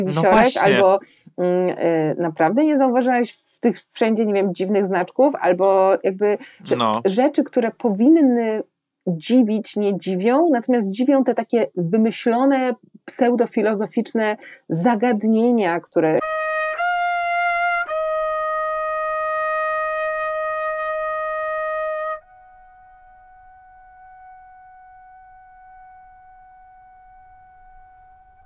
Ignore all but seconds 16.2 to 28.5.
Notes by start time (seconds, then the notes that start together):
16.20 D#5
16.77 F5
17.87 D#5
22.20 F#5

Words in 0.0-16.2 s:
no wisiorek, no albo naprawdę nie zauważyłeś w tych wszędzie, nie wiem, dziwnych znaczków, albo jakby no. rzeczy, które powinny dziwić nie dziwią, natomiast dziwią te takie wymyślone, pseudofilozoficzne zagadnienia, które, tak.